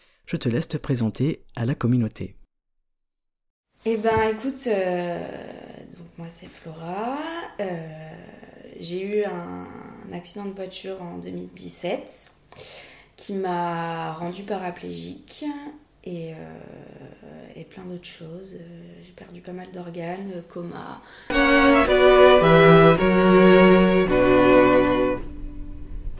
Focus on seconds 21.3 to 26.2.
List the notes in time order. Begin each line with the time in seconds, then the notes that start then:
21.30 A#3 C#4 C#5 F#5
21.73 E5
21.84 B3 F#4 B4 D5
22.40 E3 G4 E5
22.96 F#3 F#4 A#4 C#5
24.05 B2 D4 F#4 B4